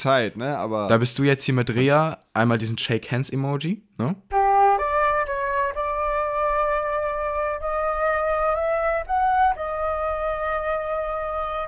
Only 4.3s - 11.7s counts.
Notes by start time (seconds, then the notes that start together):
4.31 G4
4.78 D5
5.26 C#5
5.74 D5
7.60 D#5
8.55 E5
9.06 F#5
9.55 D#5